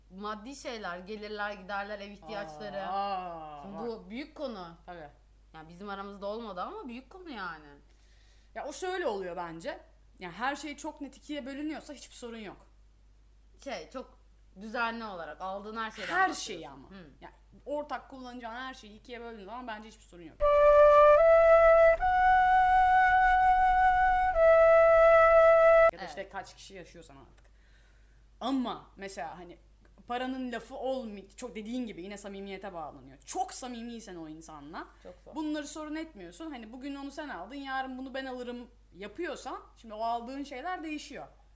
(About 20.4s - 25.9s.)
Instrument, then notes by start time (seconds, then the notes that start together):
flute
20.40 D5
21.16 E5
21.99 F#5
24.34 E5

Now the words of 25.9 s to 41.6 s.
Ya da Evet. işte kaç kişi yaşıyorsan artık. Ama mesela hani paranın lafı olmuyor. Çok dediğin gibi yine samimiyete bağlanıyor. Çok samimiysen o insanla. Çok zor. Bunları sorun etmiyorsun. Hani bugün onu sen aldın, yarın bunu ben alırım yapıyorsan şimdi o aldığın şeyler değişiyor.